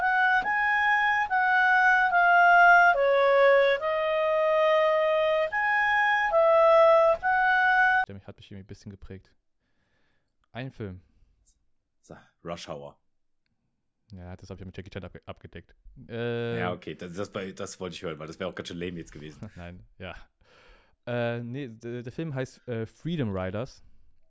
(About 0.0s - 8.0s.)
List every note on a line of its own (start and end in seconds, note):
0.00 0.42 F#5
0.43 1.27 G#5
1.29 2.10 F#5
2.10 2.94 F5
2.94 3.78 C#5
3.79 5.48 D#5
5.51 6.31 G#5
6.31 7.15 E5
7.21 8.04 F#5